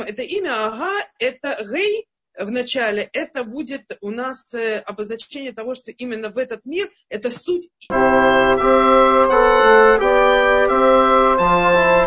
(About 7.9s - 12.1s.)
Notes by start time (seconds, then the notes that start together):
7.90 C3 E4 G4 C5
8.56 C4 G4 C5 E5
9.28 B3 A4 F#5
9.61 A3
9.98 B3 G4 D5 G5
10.68 C4 C5 E5
11.37 F3 F4 A5
11.74 E4